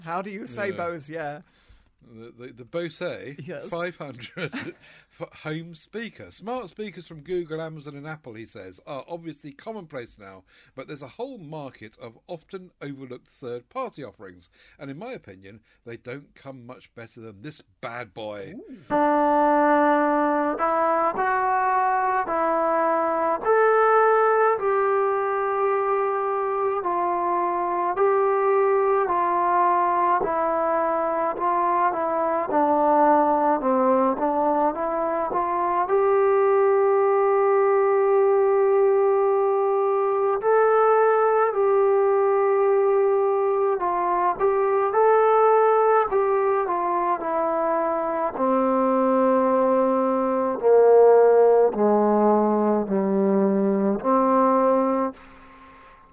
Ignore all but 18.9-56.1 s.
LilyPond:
\new Staff \with { instrumentName = "trombone" } { \time 4/4 \tempo 4 = 53 d'4. e'8 fis'4 e'4 | a'4 g'2 f'4 | g'4 f'4 e'4 f'8 e'8 | d'4 c'8 d'8 e'8 f'8 g'4~ |
g'2. a'4 | g'2 f'8 g'8 a'4 | g'8 f'8 e'4 c'2 | ais4 gis4 g4 c'4 | }